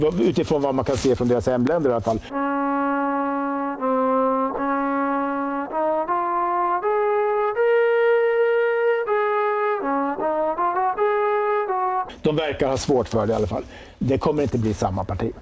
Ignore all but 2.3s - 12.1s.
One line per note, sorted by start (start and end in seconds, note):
2.30 3.78 C#4
3.78 4.53 C4
4.57 5.70 C#4
5.71 6.07 D#4
6.07 6.82 F4
6.82 7.55 G#4
7.55 9.05 A#4
9.06 9.81 G#4
9.81 10.18 C#4
10.20 10.57 D#4
10.57 10.75 F4
10.75 10.94 F#4
10.97 11.68 G#4
11.68 12.05 F#4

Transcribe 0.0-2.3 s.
utifrån vad man kan se från deras hemländer i alla fall.